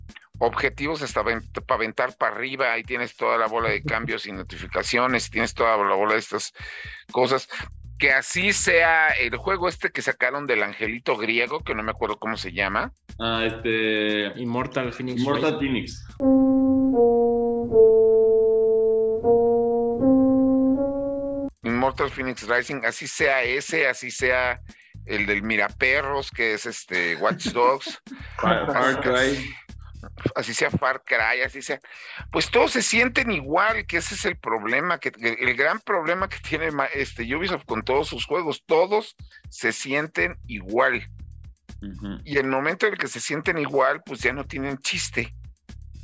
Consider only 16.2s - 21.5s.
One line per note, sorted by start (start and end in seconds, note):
16.20 16.93 C4
16.93 17.69 A#3
17.71 19.22 A3
19.23 19.99 A#3
20.00 20.75 C4
20.75 21.49 C#4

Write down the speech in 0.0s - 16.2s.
objetivos está para aventar para arriba, ahí tienes toda la bola de cambios y notificaciones, tienes toda la bola de estas cosas. Que así sea el juego este que sacaron del angelito griego, que no me acuerdo cómo se llama. Ah, este. Immortal Phoenix. Immortal Phoenix.